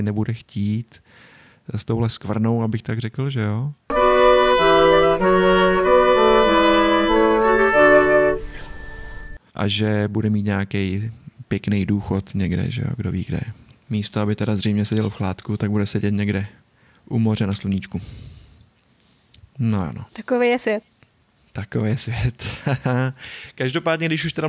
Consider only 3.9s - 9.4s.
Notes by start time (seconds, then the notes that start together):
3.90 B3 F#4 B4 D5
4.57 E3 G4 E5
4.89 D5
5.01 E5
5.19 F#3 F#4 A#4 C#5
5.83 B3 B4 D5
6.14 A3
6.44 G#3 E4
7.07 A3 C#5
7.42 F#4 A4
7.56 G4
7.72 D3 F#4 D5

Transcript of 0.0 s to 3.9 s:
nebude chtít s touhle skvrnou, abych tak řekl, že jo.